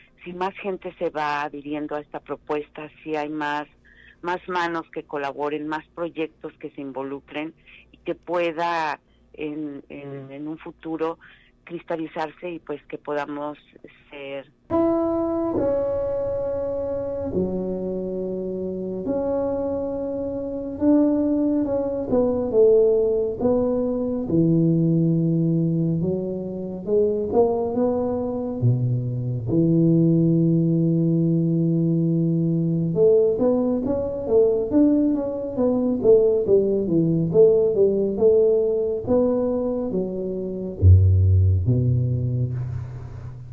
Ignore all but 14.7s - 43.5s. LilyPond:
\new Staff \with { instrumentName = "tuba" } { \time 4/4 \tempo 4 = 69 e'4 cis'2 fis4~ | fis4 cis'2 d'4 | cis'8 b8 a4 b4 e4~ | e4 fis4 gis8 ais8 b4 |
b,4 e2.~ | e4 a8 b8 cis'8 a8 d'8 cis'8 | b8 a8 g8 e8 a8 g8 a4 | b4 fis4 fis,4 b,4 | }